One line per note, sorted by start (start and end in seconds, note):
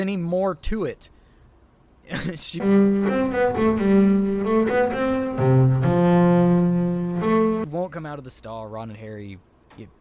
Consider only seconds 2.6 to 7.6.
2.60 3.06 G3
3.08 3.31 C4
3.31 3.54 B3
3.57 3.78 A3
3.78 4.44 G3
4.44 4.67 A3
4.68 4.91 B3
4.93 5.38 C4
5.38 5.83 C3
5.83 7.21 F3
7.21 7.64 A3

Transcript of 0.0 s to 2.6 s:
any more to it. she